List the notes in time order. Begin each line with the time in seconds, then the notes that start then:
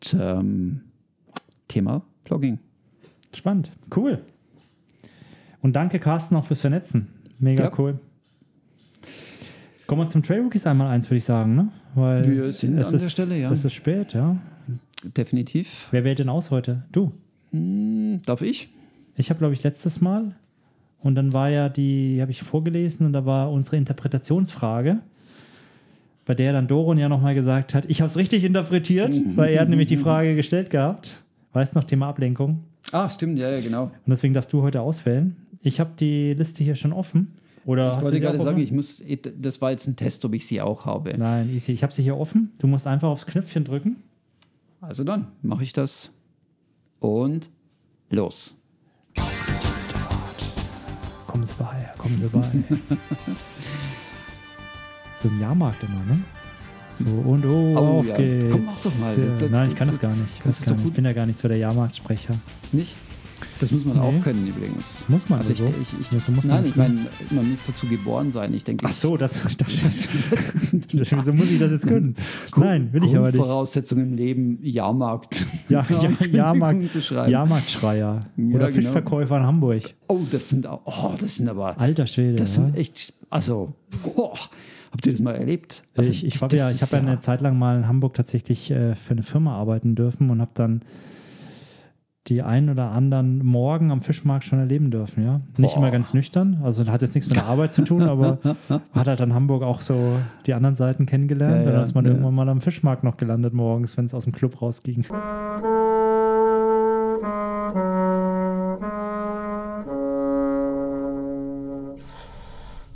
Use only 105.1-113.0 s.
105.10 G#3
105.61 A3
107.21 G#3
107.73 F#3
108.80 G#3
109.84 C#3